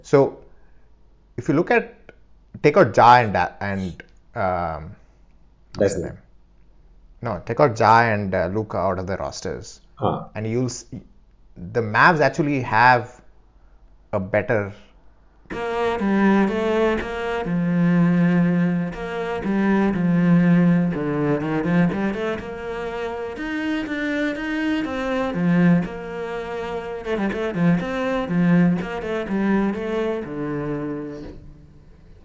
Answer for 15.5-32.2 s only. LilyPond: \new Staff \with { instrumentName = "cello" } { \time 4/4 \tempo 4 = 122 ais4 g4 a4 ais4 | f2. ais4 | g4 f2 d4 | dis8 f8 g8 a8 ais2 |
dis'4 d'4 dis'4 c'4 | f4 ais2~ ais8 a16 g16 | a8 f8 c'4 f4 ais8 a8 | g4 a4 d2 | }